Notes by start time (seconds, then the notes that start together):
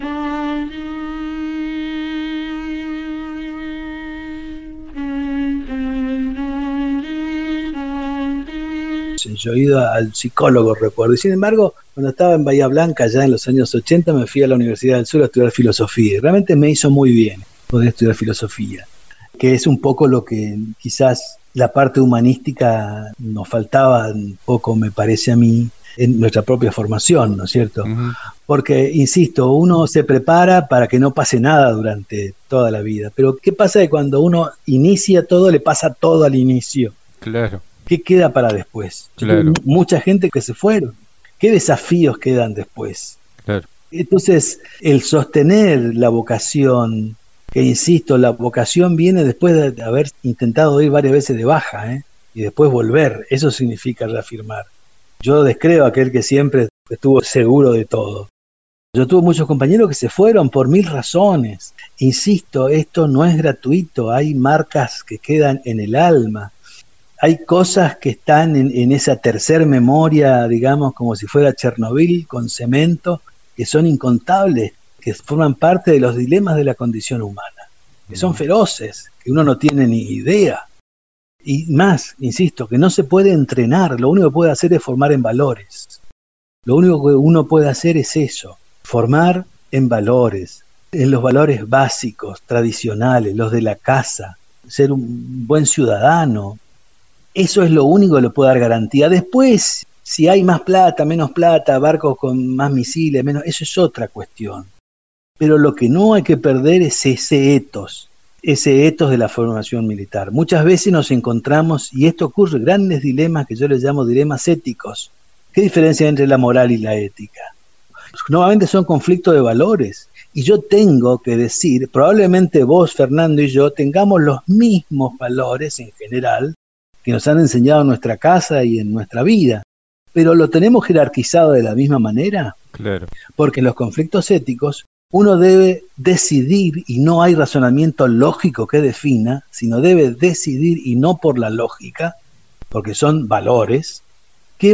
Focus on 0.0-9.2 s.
0.00 D4
0.70 D#4
4.94 C#4
5.68 C4
6.35 C#4
7.02 D#4
7.73 C#4
8.47 D#4